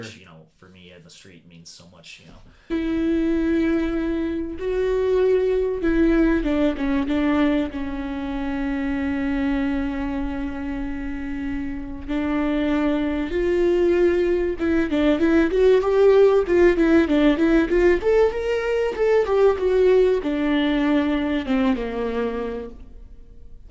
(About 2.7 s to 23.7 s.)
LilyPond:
\new Staff \with { instrumentName = "viola" } { \time 4/4 \tempo 4 = 96 e'2. fis'4~ | fis'4 e'4 d'8 cis'8 d'4 | cis'1~ | cis'2. d'4~ |
d'4 f'2 e'8 d'8 | e'8 fis'8 g'4 f'8 e'8 d'8 e'8 | f'8 a'8 ais'4 a'8 g'8 fis'4 | d'2 c'8 ais4. | }